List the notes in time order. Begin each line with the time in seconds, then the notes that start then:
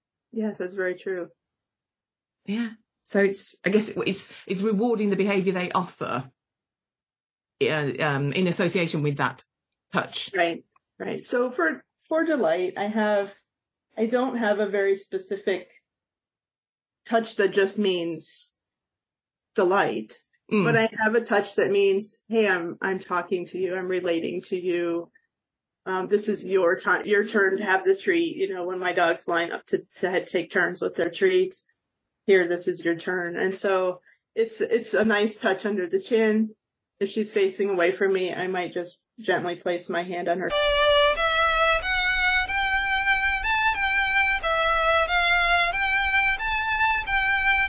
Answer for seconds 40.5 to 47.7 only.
40.50 D5
41.16 E5
41.82 F#5
42.47 G5
43.43 A5
43.74 G5
44.42 E5
45.07 F5
45.72 G5
46.38 A5
47.06 G5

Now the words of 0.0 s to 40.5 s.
Yes, that's very true. Yeah. So it's, I guess it's, it's rewarding the behavior they offer uh, um, in association with that touch. Right. Right. So for, for delight, I have I don't have a very specific touch that just means delight, mm. but I have a touch that means, Hey, I'm, I'm talking to you. I'm relating to you. Um, this is your time, your turn to have the treat. You know, when my dogs line up to, to take turns with their treats, here, this is your turn. And so it's, it's a nice touch under the chin. If she's facing away from me, I might just gently place my hand on her